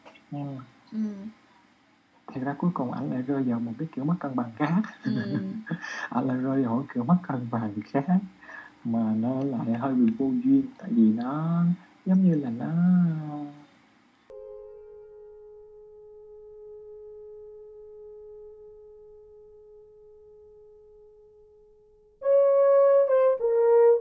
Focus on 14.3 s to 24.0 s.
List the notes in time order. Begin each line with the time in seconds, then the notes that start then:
14.30 G#4
22.21 C#5
23.07 C5
23.39 A#4